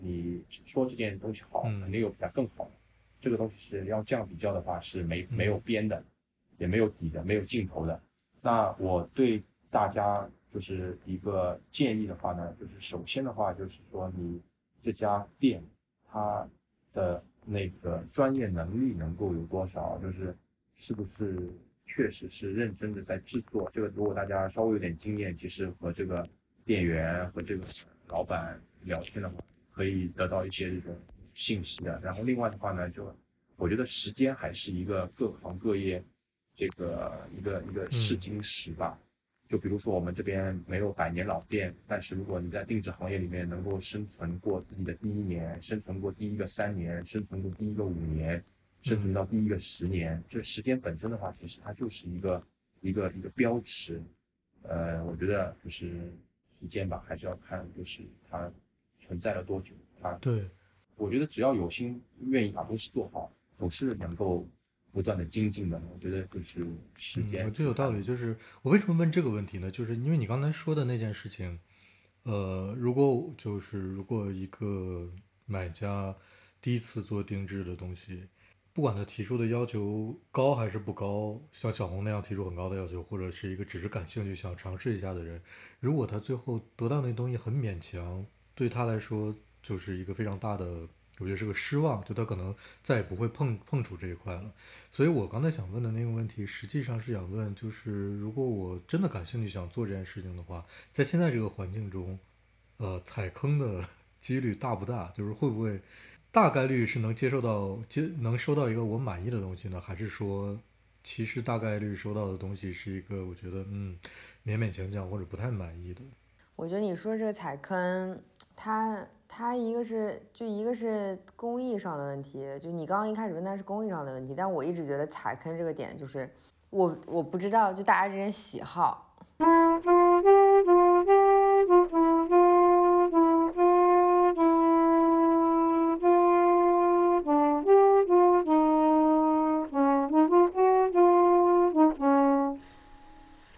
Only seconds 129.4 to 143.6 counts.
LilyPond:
\new Staff \with { instrumentName = "saxophone" } { \time 4/4 \tempo 4 = 146 e'4 f'4 g'4 f'4 | g'4. f'8 e'4 f'4~ | f'4 e'4 f'2 | e'1 |
f'2. d'4 | g'4 f'4 dis'2~ | dis'4 cis'4 dis'8 f'8 fis'4 | f'2 dis'8 cis'4. | }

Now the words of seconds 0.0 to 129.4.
你说这件东西好，嗯肯定有比它更好的。这个东西是要这样比较的话，是没没有边的，也没有底的，没有尽头的。那我对大家就是一个建议的话呢，就是首先的话就是说，你这家店它的那个专业能力能够有多少，就是是不是确实是认真的在制作。这个如果大家稍微有点经验，其实和这个店员和这个老板聊天的话，可以得到一些这种信息的。然后另外的话呢，就我觉得时间还是一个各行各业这个一个一个试金石吧。就比如说我们这边没有百年老店，但是如果你在定制行业里面能够生存过自己的第一年，生存过第一个三年，生存过第一个五年，生存到第一个十年，这时间本身的话，其实它就是一个一个一个标尺。呃，我觉得就是时间吧，还是要看就是它存在了多久。它对，我觉得只要有心，愿意把东西做好，总是能够。不断的精进的，我觉得就是时间。我觉得有道理，就是我为什么问这个问题呢？就是因为你刚才说的那件事情，呃，如果就是如果一个买家第一次做定制的东西，不管他提出的要求高还是不高，像小红那样提出很高的要求，或者是一个只是感兴趣想尝试一下的人，如果他最后得到那东西很勉强，对他来说就是一个非常大的。我觉得是个失望，就他可能再也不会碰碰触这一块了。所以我刚才想问的那个问题，实际上是想问，就是如果我真的感兴趣想做这件事情的话，在现在这个环境中，呃，踩坑的几率大不大？就是会不会大概率是能接受到接能收到一个我满意的东西呢？还是说，其实大概率收到的东西是一个我觉得嗯勉勉强强或者不太满意的？我觉得你说这个踩坑，它。它一个是就一个是工艺上的问题，就你刚刚一开始问它是工艺上的问题，但我一直觉得踩坑这个点就是我我不知道，就大家之间喜好